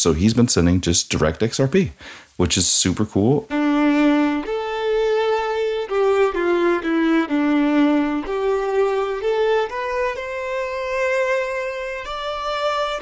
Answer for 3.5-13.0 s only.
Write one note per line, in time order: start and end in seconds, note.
3.50 4.44 D4
4.45 5.88 A4
5.89 6.34 G4
6.34 6.82 F4
6.83 7.28 E4
7.28 8.24 D4
8.26 9.21 G4
9.21 9.69 A4
9.69 10.15 B4
10.15 12.05 C5
12.05 13.00 D5